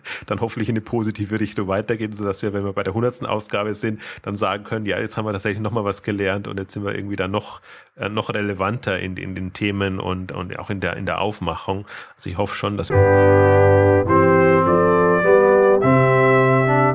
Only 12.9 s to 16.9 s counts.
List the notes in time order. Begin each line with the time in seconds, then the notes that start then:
12.90 G2 B3 D4 G4
14.05 E3 C4 G4 C5
14.64 F3 A4 D5
15.23 G3 B3 G4
15.80 C3 C4 E5
16.66 D4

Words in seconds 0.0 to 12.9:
dann hoffentlich in eine positive Richtung weitergeht, sodass wir, wenn wir bei der hundertsten Ausgabe sind, dann sagen können, ja, jetzt haben wir tatsächlich nochmal was gelernt und jetzt sind wir irgendwie da noch, äh, noch relevanter in, in den Themen und, und auch in der, in der Aufmachung. Also ich hoffe schon, dass